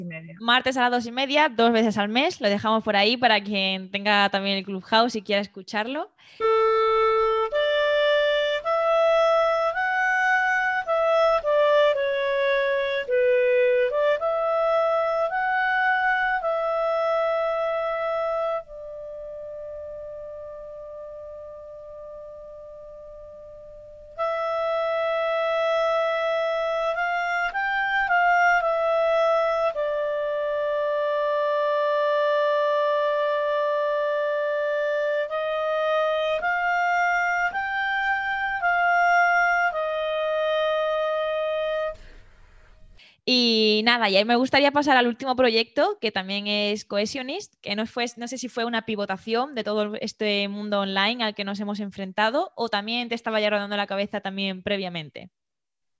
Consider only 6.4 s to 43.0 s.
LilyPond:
\new Staff \with { instrumentName = "clarinet" } { \time 4/4 \tempo 4 = 54 a'4 d''4 e''4 fis''4 | e''8 d''8 cis''4 b'8. d''16 e''4 | fis''4 e''2 d''4~ | d''1 |
e''2~ e''8 f''8 g''8 f''8 | e''4 d''2.~ | d''2 dis''4 f''4 | g''4 f''4 dis''2 | }